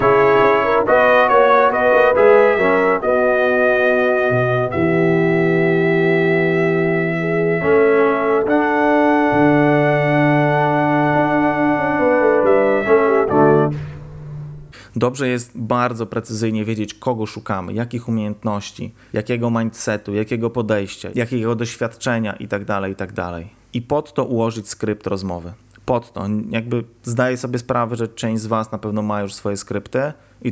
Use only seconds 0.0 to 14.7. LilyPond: <<
  \new Staff \with { instrumentName = "trumpet" } { \time 4/4 \tempo 4 = 140 cis''2 dis''4 cis''4 | dis''4 e''2 dis''4~ | dis''2. e''4~ | e''1~ |
e''2.~ e''8. fis''16~ | fis''1~ | fis''1~ | fis''4 e''2 d''4 | }
  \new Staff \with { instrumentName = "horn" } { \time 4/4 gis'4. ais'8 b'4 cis''4 | b'2 ais'4 fis'4~ | fis'2. g'4~ | g'1~ |
g'8. gis'4 a'2~ a'16~ | a'1~ | a'1 | b'2 a'8 g'8 fis'4 | }
  \new Staff \with { instrumentName = "trombone" } { \time 4/4 e'2 fis'2~ | fis'4 gis'4 cis'4 b4~ | b1~ | b1~ |
b4.~ b16 cis'2 d'16~ | d'1~ | d'1~ | d'2 cis'4 a4 | }
  \new Staff \with { instrumentName = "tuba" } { \time 4/4 cis4 cis'4 b4 ais4 | b8 ais8 gis4 fis4 b4~ | b2 b,4 e4~ | e1~ |
e4.~ e16 a2 d'16~ | d'4.~ d'16 d2~ d16~ | d2 d'4. cis'8 | b8 a8 g4 a4 d4 | }
>>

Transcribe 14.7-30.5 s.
Dobrze jest bardzo precyzyjnie wiedzieć, kogo szukamy, jakich umiejętności, jakiego mindsetu, jakiego podejścia, jakiego doświadczenia itd., itd. I pod to ułożyć skrypt rozmowy. Pod to. Jakby zdaję sobie sprawę, że część z Was na pewno ma już swoje skrypty i